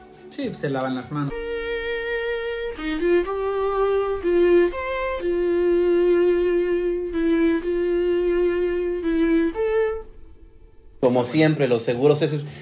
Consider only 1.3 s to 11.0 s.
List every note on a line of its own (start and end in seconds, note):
1.30 2.75 A#4
2.77 3.00 D#4
3.00 3.24 F4
3.24 4.21 G4
4.23 4.71 F4
4.71 5.20 C5
5.20 7.13 F4
7.13 7.61 E4
7.62 9.03 F4
9.03 9.51 E4
9.54 10.03 A4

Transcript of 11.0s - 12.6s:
Como siempre, los seguros, es,